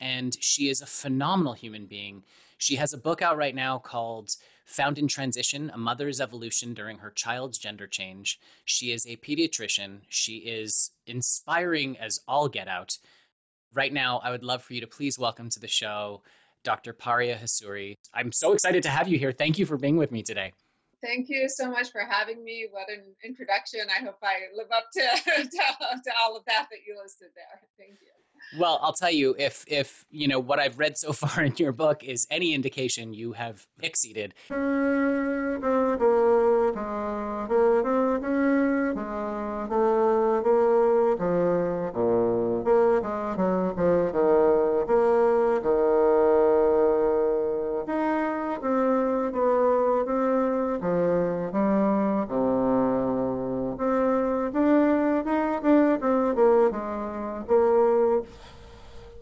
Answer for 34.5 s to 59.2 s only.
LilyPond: \new Staff \with { instrumentName = "bassoon" } { \time 4/4 \tempo 4 = 81 cis'4. c'8 ais4 gis4 | ais8 c'8 cis'4 gis4 a4 | ais4 f4 ais,4 ais8 gis8 | fis8 f8 dis4 ais4 dis4~ |
dis2 dis'4 c'4 | b4 c'4 f4 g4 | c2 c'4 d'4 | dis'8 d'8 c'8 ais8 gis4 ais4 | }